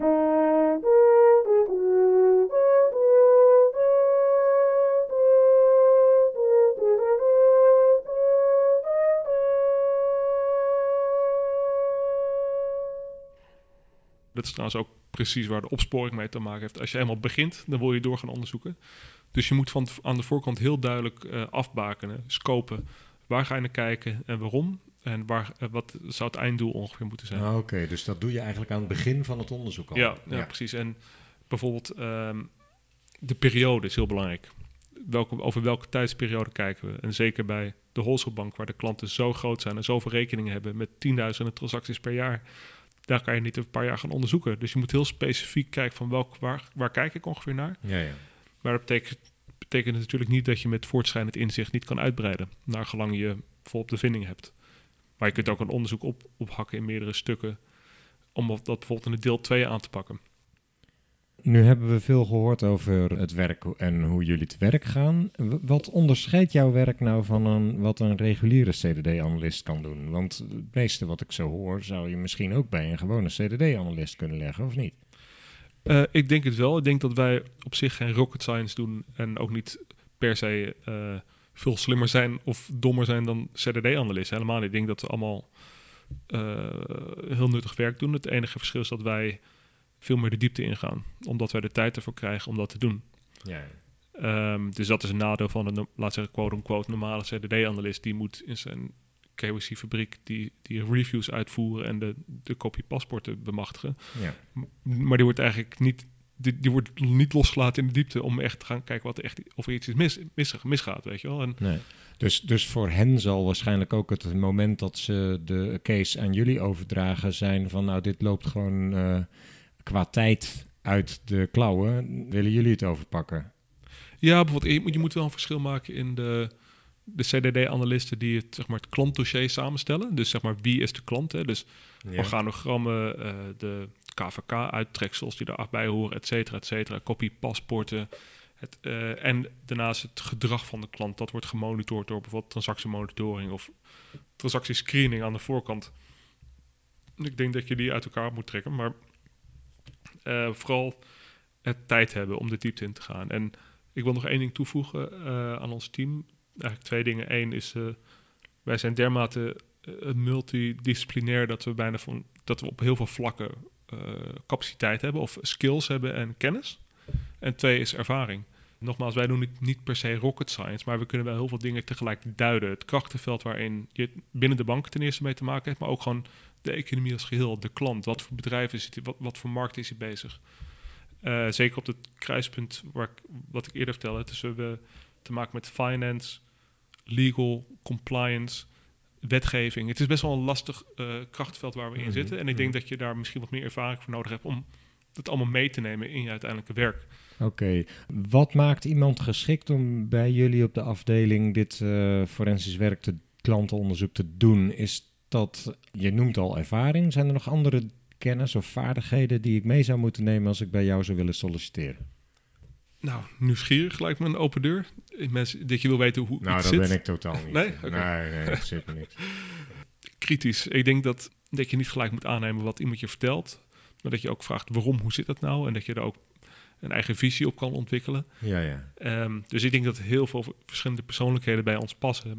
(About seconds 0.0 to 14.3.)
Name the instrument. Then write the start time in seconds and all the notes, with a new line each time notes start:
horn
0.00 D#4
0.82 A#4
1.45 G#4
1.68 F#4
2.49 C#5
2.92 B4
3.73 C#5
5.09 C5
6.34 A#4
6.77 G#4
6.98 A#4
7.19 C5
8.05 C#5
8.83 D#5
9.25 C#5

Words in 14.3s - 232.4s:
Dat is trouwens ook precies waar de opsporing mee te maken heeft. Als je eenmaal begint, dan wil je door gaan onderzoeken. Dus je moet van aan de voorkant heel duidelijk eh, afbakenen, scopen. Waar ga je naar kijken en waarom? En waar, eh, wat zou het einddoel ongeveer moeten zijn? Ah, Oké, dus dat doe je eigenlijk aan het begin van het onderzoek al. Ja, ja, precies. En bijvoorbeeld ehm, de periode is heel belangrijk. Welke, over welke tijdsperiode kijken we? En zeker bij de wholesalebank, waar de klanten zo groot zijn en zoveel rekeningen hebben met tienduizenden transacties per jaar, daar kan je niet een paar jaar gaan onderzoeken. Dus je moet heel specifiek kijken van welk, waar, waar kijk ik ongeveer naar. Ja, ja. Maar dat betekent, betekent natuurlijk niet dat je met voortschrijdend inzicht niet kan uitbreiden, naar gelang je bijvoorbeeld de vinding hebt. Maar je kunt ook een onderzoek op, ophakken in meerdere stukken, om dat bijvoorbeeld in de deel 2 aan te pakken. Nu hebben we veel gehoord over het werk en hoe jullie te werk gaan. Wat onderscheidt jouw werk nou van een, wat een reguliere CDD-analyst kan doen? Want het meeste wat ik zo hoor, zou je misschien ook bij een gewone CDD-analyst kunnen leggen, of niet? Uh, ik denk het wel. Ik denk dat wij op zich geen rocket science doen en ook niet per se uh, veel slimmer zijn of dommer zijn dan CDD-analysten. Helemaal niet. Ik denk dat we allemaal uh, heel nuttig werk doen. Het enige verschil is dat wij veel meer de diepte ingaan, omdat wij de tijd ervoor krijgen om dat te doen. Ja. Um, dus dat is een nadeel van een, laat zeggen, quote-unquote normale CDD-analyst. Die moet in zijn KYC-fabriek die, die reviews uitvoeren en de, de copy-paspoorten bemachtigen. Ja. Maar die wordt eigenlijk niet, die, die wordt niet losgelaten in de diepte om echt te gaan kijken wat er echt, of er iets is mis, mis, misgaat, weet je wel. En Nee. Dus, dus voor hen zal waarschijnlijk ook het moment dat ze de case aan jullie overdragen zijn van nou dit loopt gewoon uh, qua tijd uit de klauwen. Willen jullie het overpakken? Ja, bijvoorbeeld, je moet, je moet wel een verschil maken in de, de CDD-analisten die het, zeg maar, het klantdossier samenstellen. Dus zeg maar, wie is de klant? Hè? Dus ja. organogrammen, uh, de KVK-uittreksels die daarbij horen, et cetera, et cetera. Kopie paspoorten. Het, eh, en daarnaast het gedrag van de klant. Dat wordt gemonitord door bijvoorbeeld transactiemonitoring of transactiescreening aan de voorkant. Ik denk dat je die uit elkaar moet trekken, maar eh, vooral het tijd hebben om de diepte in te gaan. En ik wil nog één ding toevoegen uh, aan ons team. Eigenlijk twee dingen. Eén is, uh, wij zijn dermate multidisciplinair dat we bijna van dat we op heel veel vlakken capaciteit hebben of skills hebben en kennis. En twee is ervaring. Nogmaals, wij doen niet, niet per se rocket science, maar we kunnen wel heel veel dingen tegelijk duiden. Het krachtenveld waarin je binnen de bank ten eerste mee te maken hebt, maar ook gewoon de economie als geheel, de klant. Wat voor bedrijf is het, wat, wat voor markt is hij bezig? Uh, zeker op het kruispunt waar ik, wat ik eerder vertelde, tussen we te maken met finance, legal, compliance, wetgeving. Het is best wel een lastig uh, krachtveld waar we in mm -hmm. zitten. En ik denk mm -hmm. dat je daar misschien wat meer ervaring voor nodig hebt om dat allemaal mee te nemen in je uiteindelijke werk. Oké, okay. wat maakt iemand geschikt om bij jullie op de afdeling dit uh, forensisch werk, te, klantenonderzoek te doen? Is dat, je noemt al ervaring, zijn er nog andere kennis of vaardigheden die ik mee zou moeten nemen als ik bij jou zou willen solliciteren? Nou, nieuwsgierig lijkt me een open deur. Mensen, dat je wil weten hoe Nou, dat zit. ben ik totaal niet. Nee? Okay. Nee, nee, dat zit me niet. Kritisch. Ik denk dat, dat je niet gelijk moet aannemen wat iemand je vertelt. Maar dat je ook vraagt waarom, hoe zit dat nou? En dat je er ook een eigen visie op kan ontwikkelen. Ja, ja. Um, dus ik denk dat heel veel verschillende persoonlijkheden bij ons passen.